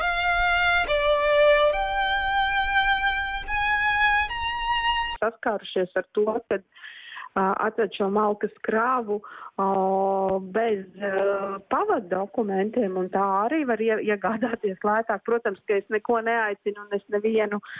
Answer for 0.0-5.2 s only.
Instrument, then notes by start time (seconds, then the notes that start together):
violin
0.00 F5
0.87 D5
1.72 G5
3.47 G#5
4.29 A#5